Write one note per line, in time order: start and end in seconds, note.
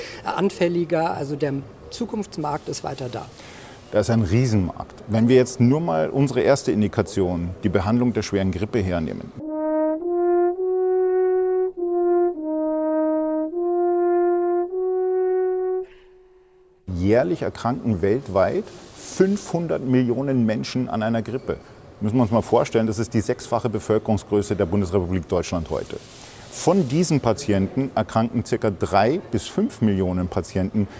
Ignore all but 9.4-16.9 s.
9.40 9.99 D#4
10.00 10.54 F4
10.54 11.72 F#4
11.76 12.34 F4
12.34 13.51 D#4
13.51 14.69 F4
14.69 15.87 F#4